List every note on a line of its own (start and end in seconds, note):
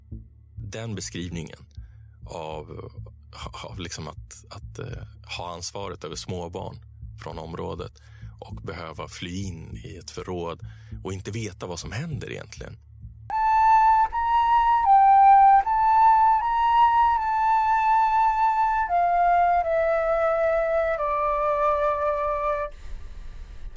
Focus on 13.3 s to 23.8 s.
13.30 14.07 A5
14.11 14.85 A#5
14.85 15.62 G5
15.64 16.40 A5
16.40 17.17 A#5
17.17 18.88 A5
18.88 19.63 F5
19.63 20.97 E5
20.97 22.71 D5